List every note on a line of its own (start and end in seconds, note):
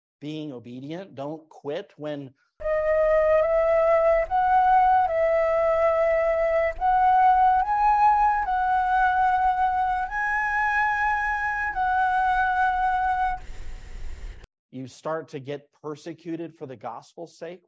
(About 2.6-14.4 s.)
2.60 3.41 D#5
3.41 4.25 E5
4.28 5.07 F#5
5.07 6.74 E5
6.78 7.62 F#5
7.62 8.44 G#5
8.44 10.08 F#5
10.08 11.73 G#5
11.73 13.40 F#5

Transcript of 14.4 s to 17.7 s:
you start to get persecuted for the gospel's sake.